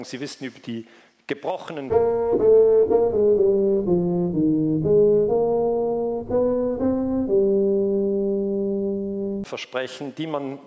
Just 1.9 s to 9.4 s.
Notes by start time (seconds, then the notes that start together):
1.90 A#3
2.38 A3
2.90 A#3
3.12 G#3
3.36 G3
3.86 F3
4.32 D#3
4.83 G#3
5.28 A#3
6.29 B3
6.79 C4
7.27 G3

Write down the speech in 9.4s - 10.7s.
Versprechen, die man